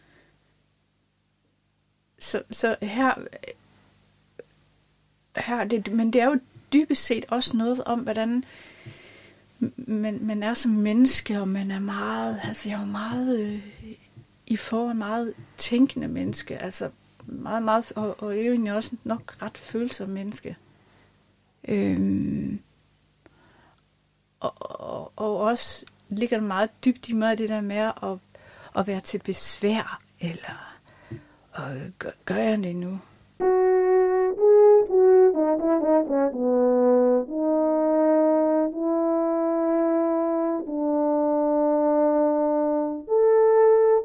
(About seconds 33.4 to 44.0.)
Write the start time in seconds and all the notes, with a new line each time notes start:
33.40 F#4
34.37 G#4
34.89 F#4
35.34 D#4
35.59 E4
35.80 D#4
36.07 C#4
36.32 B3
37.28 D#4
38.72 E4
40.66 D4
43.07 A4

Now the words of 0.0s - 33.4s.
Så, så her, her er det, men det er jo dybest set også noget om, hvordan man, man er som menneske, og man er meget, altså jeg er jo meget øh, i forhold meget tænkende menneske, altså meget, meget, og, og jeg er jo egentlig også nok ret følsom menneske. Øhm, og, og, og også ligger det meget dybt i mig, det der med at, at være til besvær, eller og gør, gør jeg det nu